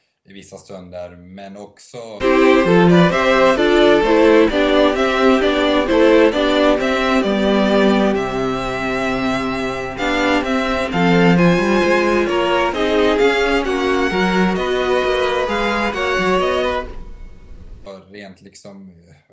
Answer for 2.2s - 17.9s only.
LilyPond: <<
  \new Staff \with { instrumentName = "violin" } { \time 4/4 \tempo 4 = 131 c''4. d''8 e''4 d''4 | c''4 d''4 e''4 d''4 | c''4 d''4 e''4 d''4~ | d''4 e''2.~ |
e''4 f''4 e''4 f''4 | gis''2 cis''4 dis''4 | f''4 fis''2 dis''4~ | dis''4 f''4 fis''4 dis''4 | }
  \new Staff \with { instrumentName = "violin" } { \time 4/4 g'4 a'8 b'8 c''4 a'4~ | a'4 g'2. | a'4 g'2.~ | g'1~ |
g'2. a'4 | c''2 ais'4 gis'4~ | gis'4 fis'4 ais'4 b'4~ | b'2 cis''4. b'8 | }
  \new Staff \with { instrumentName = "viola" } { \time 4/4 e'4 f'4 g'4 f'4 | e'4 d'4 c'4 d'4 | e'4 d'4 c'4 b4~ | b4 c'2.~ |
c'4 d'4 c'2 | f'2. dis'4 | cis'2 fis'2~ | fis'4 gis'4 fis'2 | }
  \new Staff \with { instrumentName = "cello" } { \time 4/4 c'4 f4 c'4 d'4 | a4 b4 c'4 b4 | a4 b4 c'4 g4~ | g4 c2.~ |
c4 b4 c'4 f4~ | f8 g8 gis4 ais4 c'4 | cis'4 ais4 fis4 b4 | ais4 gis4 ais8 fis8 b4 | }
>>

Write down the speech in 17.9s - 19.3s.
rent liksom